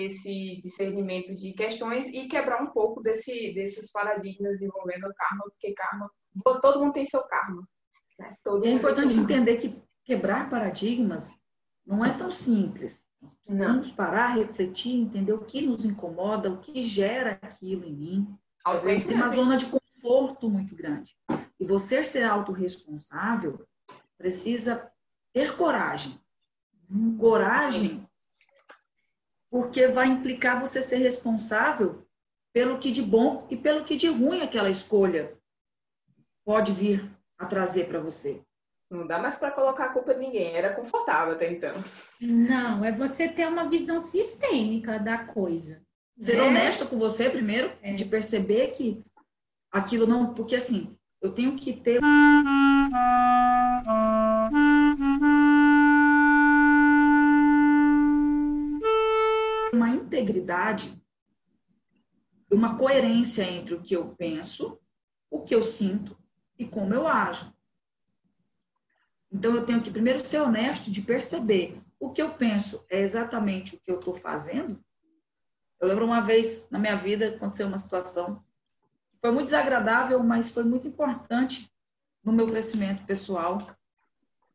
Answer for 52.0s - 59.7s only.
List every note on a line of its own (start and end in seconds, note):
52.00 52.43 D4
52.43 52.88 C#4
52.90 53.81 B3
53.85 54.50 A3
54.50 54.95 D4
54.95 55.18 C#4
55.18 58.81 D4
58.81 59.72 A4